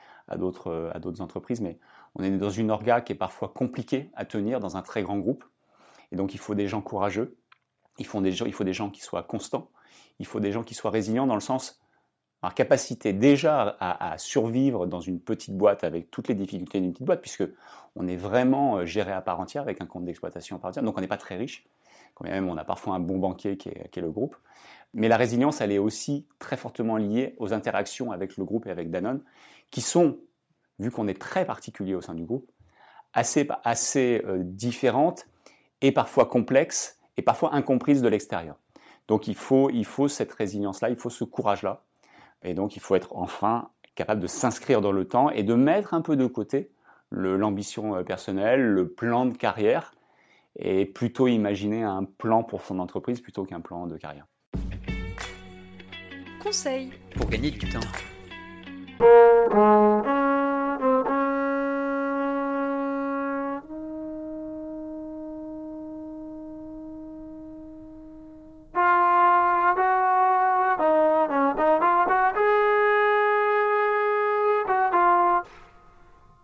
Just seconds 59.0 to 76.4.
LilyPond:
\new Staff \with { instrumentName = "trombone" } { \time 4/4 \tempo 4 = 117 ais4 gis4 cis'4. c'8 | cis'1~ | cis'4 dis'2.~ | dis'1~ |
dis'2. f'4~ | f'4 fis'2 dis'4 | cis'8 dis'8 f'8 fis'8 gis'2~ | gis'2~ gis'8 fis'8 f'4 | }